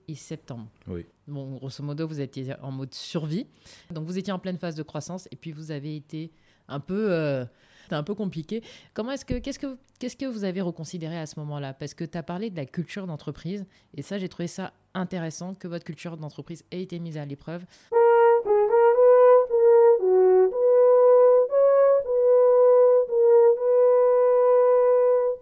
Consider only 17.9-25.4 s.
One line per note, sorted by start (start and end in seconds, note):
17.92 18.43 A#4
18.45 18.69 G#4
18.69 18.94 A#4
18.94 19.46 B4
19.49 19.99 A#4
19.99 20.51 F#4
20.51 21.49 B4
21.49 22.01 C#5
22.04 23.08 B4
23.08 23.56 A#4
23.56 25.37 B4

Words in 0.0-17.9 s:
et septembre. Oui. Bon, grosso modo, vous étiez en mode survie. Donc, vous étiez en pleine phase de croissance et puis vous avez été un peu c'était un peu compliqué. Comment est-ce que qu'est-ce que qu'est-ce que vous avez reconsidéré à ce moment-là? Parce que tu as parlé de la culture d'entreprise et ça j'ai trouvé ça intéressant que votre culture d'entreprise ait été mise à l'épreuve.